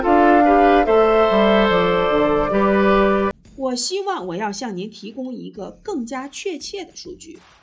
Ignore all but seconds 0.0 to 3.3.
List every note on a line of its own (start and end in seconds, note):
0.00 0.87 D4
0.00 0.41 F4
0.00 0.43 A4
0.00 0.85 F5
0.44 0.84 G4
0.44 0.85 B4
0.84 1.28 A3
0.84 2.48 A4
0.84 2.50 C5
0.84 1.67 E5
1.30 1.69 G3
1.69 2.09 F3
1.69 3.31 D5
2.09 2.50 D3
2.49 3.31 G3
2.49 3.31 G4
2.49 3.31 B4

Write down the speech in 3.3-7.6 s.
我希望我要向您提供一个更加确切的数据。